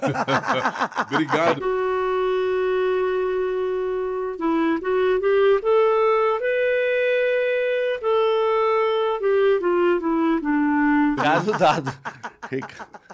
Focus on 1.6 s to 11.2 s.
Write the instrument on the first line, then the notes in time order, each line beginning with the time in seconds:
clarinet
1.60 F#4
4.38 E4
4.81 F#4
5.20 G4
5.62 A4
6.40 B4
8.01 A4
9.20 G4
9.60 F4
10.00 E4
10.41 D4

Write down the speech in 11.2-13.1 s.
Recado dado. Reca-